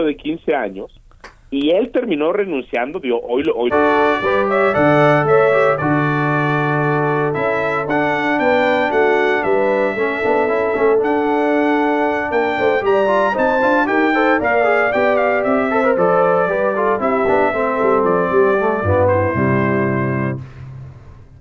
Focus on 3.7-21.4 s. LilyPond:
<<
  \new Staff \with { instrumentName = "trumpet" } { \time 4/4 \tempo 4 = 115 d''4. e''8 fis''4 e''4 | d''2. e''4 | fis''4 g''4 fis''4 e''4~ | e''2 fis''2~ |
fis''8 g''4 ais''4 a''4 g''8~ | g''8 f''4 g''8 f''8 e''4 d''8~ | d''4. e''2 d''8~ | d''4. c''2~ c''8 | }
  \new Staff \with { instrumentName = "horn" } { \time 4/4 a'4 b'8 cis''8 d''4 cis''4 | a'1~ | a'4 b'4 fis'4 b'4 | a'1~ |
a'8 ais'8 c''8 d''4 c''4 ais'8 | c''8 d''2~ d''8 c''4~ | c''8 b'8 a'8 g'4 a'4. | g'4 f'8 e'2~ e'8 | }
  \new Staff \with { instrumentName = "trombone" } { \time 4/4 fis'4 g'4 a'4. g'8 | fis'2. e'4 | d'1 | cis'8 d'8 e'8 cis'8 d'2~ |
d'4. g'8 f'8 dis'8 f'8 g'8 | a'8 ais'8 gis'8 g'4. a'16 ais'16 a'8~ | a'8 g'8 f'8 e'8 d'8 c'4.~ | c'8 a8 b4 g2 | }
  \new Staff \with { instrumentName = "tuba" } { \time 4/4 d'4 g4 d4 a4 | d2. cis'4 | d'4 b4 a4 g4 | a8 b8 cis'8 a8 d'2~ |
d'8 ais8 a8 g4 c'8 d'8 dis'8~ | dis'8 ais4 b4 c'4 f8~ | f8 g4 c'8 b8 a8 g8 f8 | g4 g,4 c2 | }
>>